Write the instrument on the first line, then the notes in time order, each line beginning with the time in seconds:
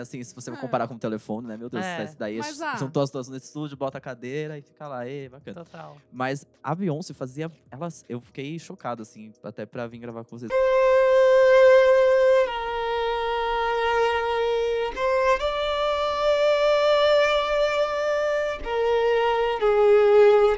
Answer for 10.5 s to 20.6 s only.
violin
10.50 C5
12.46 A#4
14.95 C5
15.39 D5
18.64 A#4
19.59 G#4